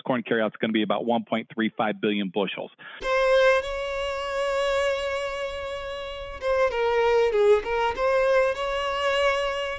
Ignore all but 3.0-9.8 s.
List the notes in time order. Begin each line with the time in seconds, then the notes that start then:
3.02 C5
3.62 C#5
6.40 C5
6.70 A#4
7.32 G#4
7.64 A#4
7.96 C5
8.54 C#5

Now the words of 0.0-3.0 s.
corn carryout is going to be about 1.35 billion bushels.